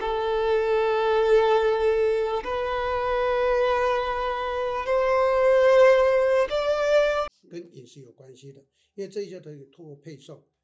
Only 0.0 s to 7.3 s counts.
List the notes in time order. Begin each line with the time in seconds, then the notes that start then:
0.00 A4
2.44 B4
4.85 C5
6.49 D5